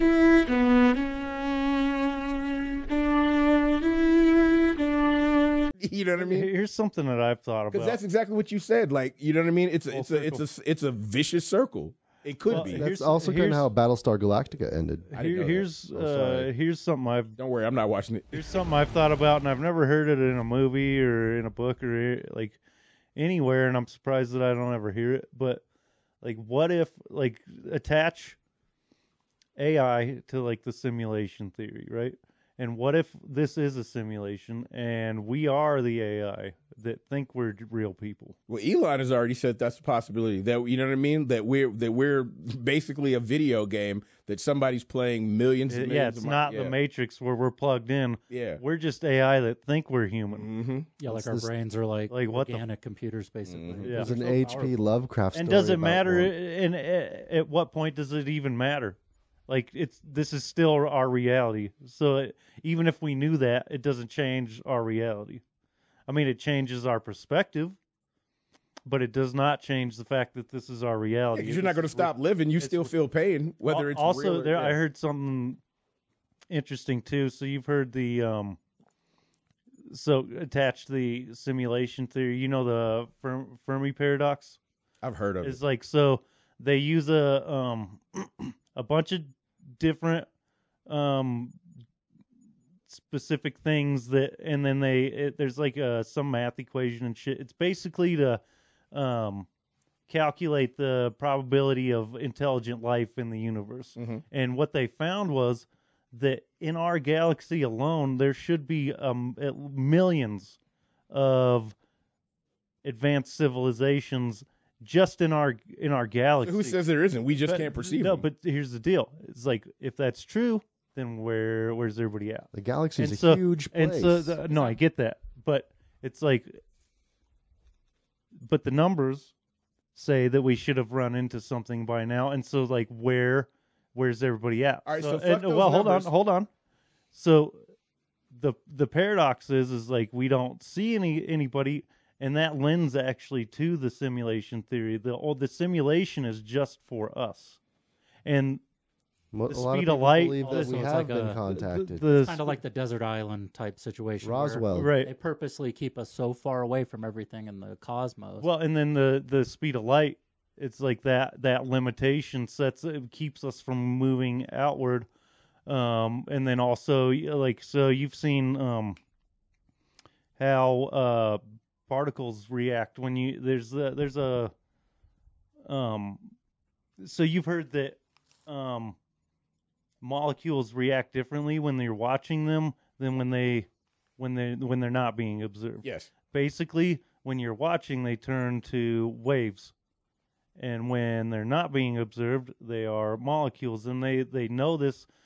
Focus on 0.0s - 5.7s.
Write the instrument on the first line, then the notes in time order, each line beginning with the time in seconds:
viola
0.00 E4
0.47 B3
0.95 C#4
2.89 D4
3.81 E4
4.77 D4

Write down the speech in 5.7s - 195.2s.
You know what I mean? Here's something that I've thought about. Because that's exactly what you said. Like, you know what I mean? It's a, Full it's a, it's a, it's a vicious circle. It could Well, be. here's- That's also kind of how Battlestar Galactica ended. Here, here's uh, here's something I've Don't worry, I'm not watching it. here's something I've thought about, and I've never heard it in a movie or in a book or like anywhere, and I'm surprised that I don't ever hear it. But like, what if like attach AI to like the simulation theory, right? And what if this is a simulation and we are the AI that think we're real people? Well, Elon has already said that's a possibility. That you know what I mean? That we're that we're basically a video game that somebody's playing millions. and yeah, it's of mi- not yeah. the Matrix where we're plugged in. Yeah. We're just AI that think we're human. Mm-hmm. Yeah, like It's our this- brains are like, Like, what the- organic computers, basically. Mhm. Yeah. It's an So H.P. powerful. Lovecraft and does it matter one. and at what point does it even matter like it's this is still our reality so it, even if we knew that it doesn't change our reality i mean it changes our perspective but it does not change the fact that this is our reality Because you're not going to stop living. You still feel pain, whether it's also real or- there i heard something interesting too so you've heard the um so attached to the simulation theory you know the Fer- fermi paradox I've heard of it. it. is like so they use a um a bunch of different um specific things that and then they it, there's like uh some math equation and shit it's basically to um calculate the probability of intelligent life in the universe Mhm. and what they found was that in our galaxy alone there should be um millions of advanced civilizations just in our in our galaxy. Who says there isn't? We just But- can't perceive No, them. but here's the deal: it's like if that's true, then where where's everybody at? The galaxy is a so- huge And place. so, the, no, I get that, but it's like, but the numbers say that we should have run into something by now, and so like where where's everybody at? All right, so fuck and, those well, hold numbers. on, hold on. So the the paradox is is like we don't see any anybody and that lends actually to the simulation theory the oh, the simulation is just for us and Mo- the a lot speed of of light- believe Oh, that so we it's have like been a- contacted. the Kind of like the desert island type situation. where Roswell. right They purposely keep us so far away from everything in the cosmos. well and then the the speed of light it's like that that limitation sets it keeps us from moving outward um and then also like so you've seen um how uh particles react when you there's a, there's a um so you've heard that um molecules react differently when you're watching them than when they when they when they're not being observed. Yes. basically when you're watching they turn to waves. And when they're not being observed they are molecules. And they they know this